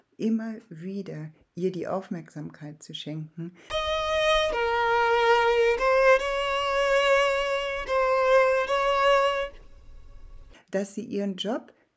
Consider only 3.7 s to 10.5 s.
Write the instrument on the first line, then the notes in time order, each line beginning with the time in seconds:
violin
3.70 D#5
4.52 A#4
5.78 C5
6.19 C#5
7.87 C5
8.67 C#5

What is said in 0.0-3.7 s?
immer wieder ihr die Aufmerksamkeit zu schenken,